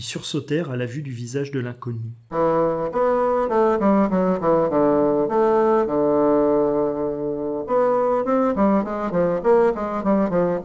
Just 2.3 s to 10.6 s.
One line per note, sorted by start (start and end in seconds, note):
2.31 2.90 E3
2.92 3.48 B3
3.48 3.78 A3
3.79 4.09 G3
4.10 4.39 F#3
4.40 4.69 E3
4.69 5.28 D3
5.28 5.86 A3
5.86 7.64 D3
7.66 8.24 B3
8.24 8.54 C4
8.55 8.83 G3
8.83 9.11 G#3
9.11 9.40 F3
9.43 9.73 A#3
9.74 10.03 G#3
10.03 10.29 G3
10.29 10.59 F3